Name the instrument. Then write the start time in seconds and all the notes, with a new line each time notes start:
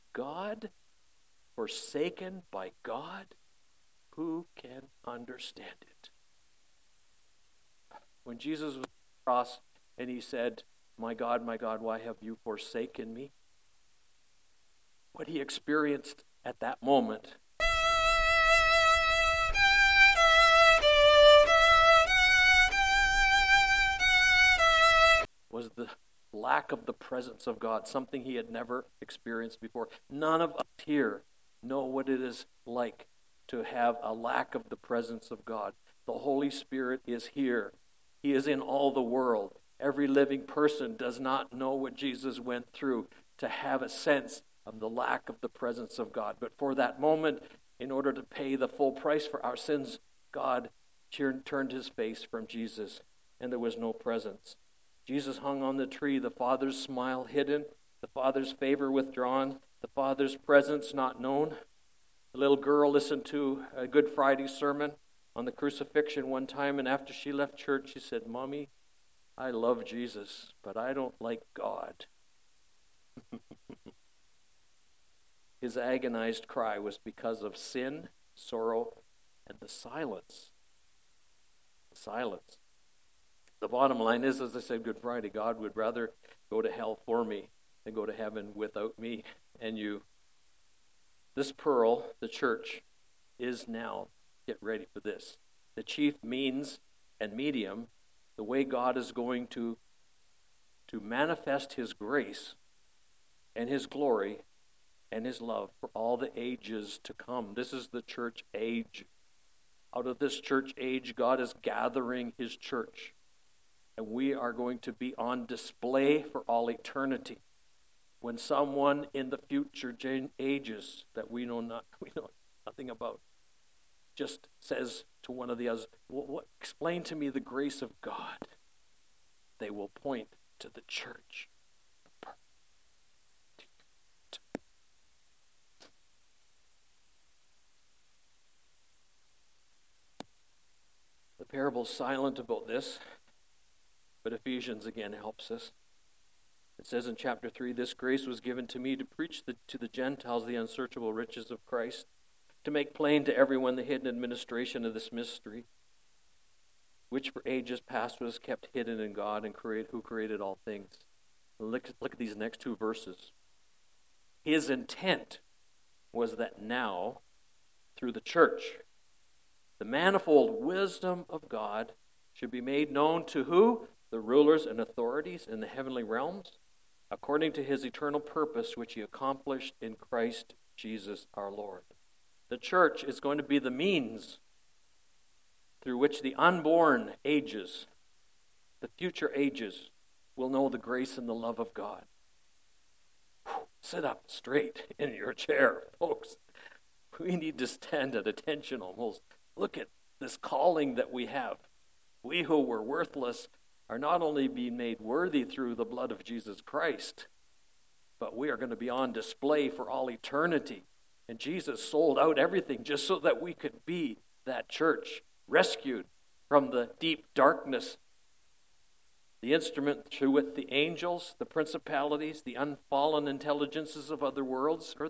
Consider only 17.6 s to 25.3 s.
violin
17.60 E5
19.54 G5
20.15 E5
20.81 D5
21.46 E5
22.06 F#5
22.71 G5
23.99 F#5
24.58 E5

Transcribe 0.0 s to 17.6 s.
God? Forsaken by God? Who can understand it? When Jesus was on the cross and he said, My God, my God, why have you forsaken me? What he experienced at that moment